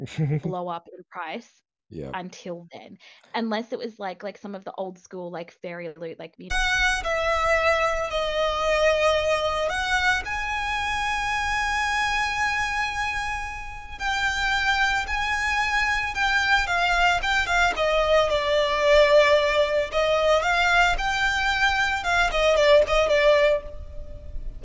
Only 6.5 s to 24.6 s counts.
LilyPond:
\new Staff \with { instrumentName = "violin" } { \time 4/4 \tempo 4 = 112 fis''4 e''2 dis''4~ | dis''2 fis''4 gis''4~ | gis''1~ | gis''2 g''2 |
gis''2 g''4 f''4 | g''8 f''8 dis''4 d''2~ | d''4 dis''4 f''4 g''4~ | g''4 f''8 dis''8 d''8 dis''8 d''4 | }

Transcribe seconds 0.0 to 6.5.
blow up in price Yeah. until then unless it was like like some of the old school like fairy loot like you